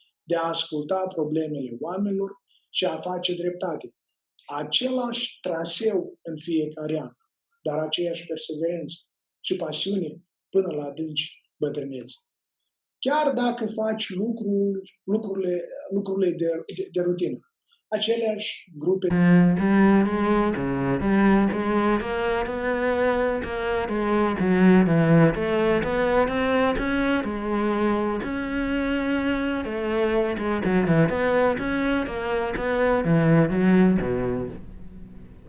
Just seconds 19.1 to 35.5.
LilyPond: \new Staff \with { instrumentName = "cello" } { \time 4/4 \tempo 4 = 125 f4 g4 gis4 cis4 | g4 gis4 ais4 b4~ | b4 ais4 gis4 fis4 | e4 a4 b4 c'4 |
cis'4 gis2 cis'4~ | cis'2 a4. gis8 | fis8 e8 b4 cis'4 ais4 | b4 e4 fis4 b,4 | }